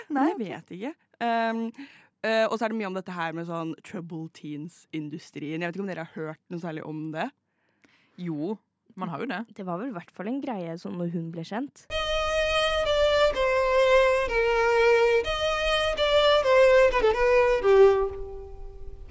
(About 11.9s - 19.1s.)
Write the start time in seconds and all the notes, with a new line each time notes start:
11.90 D#5
12.85 D5
13.34 C5
14.28 A#4
15.24 D#5
15.97 D5
16.43 C5
16.91 B4
17.01 A4
17.14 B4
17.61 G4